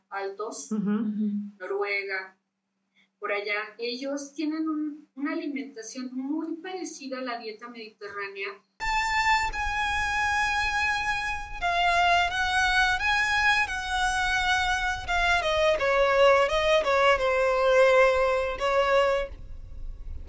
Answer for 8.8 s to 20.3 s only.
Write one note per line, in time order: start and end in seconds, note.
8.80 9.50 A5
9.52 11.60 G#5
11.60 12.30 F5
12.30 12.99 F#5
12.99 13.67 G#5
13.67 15.06 F#5
15.07 15.42 F5
15.42 15.76 D#5
15.79 16.48 C#5
16.48 16.83 D#5
16.84 17.18 C#5
17.18 18.57 C5
18.59 19.28 C#5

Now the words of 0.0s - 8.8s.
altos. Noruega, por allá. Ellos tienen un- una alimentación muy parecida a la dieta mediterránea,